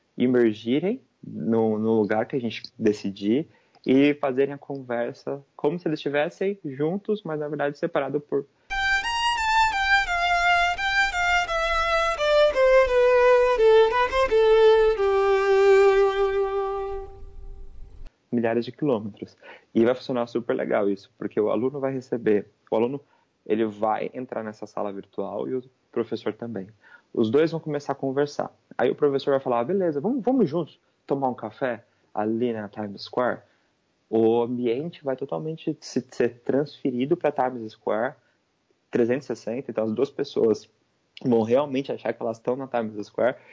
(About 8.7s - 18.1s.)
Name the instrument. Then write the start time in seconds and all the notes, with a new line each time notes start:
violin
8.70 G5
9.03 A#5
9.37 A5
9.72 G5
10.06 F5
10.77 G5
11.12 F5
11.47 E5
12.17 D5
12.54 C5
12.87 B4
13.57 A4
13.91 B4
14.11 C5
14.29 A4
14.96 G4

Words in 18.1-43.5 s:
milhares de quilômetros. E vai funcionar super legal isso, porque o aluno vai receber, o aluno ele vai entrar nessa sala virtual e o professor também. Os dois vão começar a conversar. Aí o professor vai falar, ah, beleza, vamos, vamos juntos tomar um café ali na Times Square. O ambiente vai totalmente ser transferido para Times Square 360, então as duas pessoas vão realmente achar que elas estão na Times Square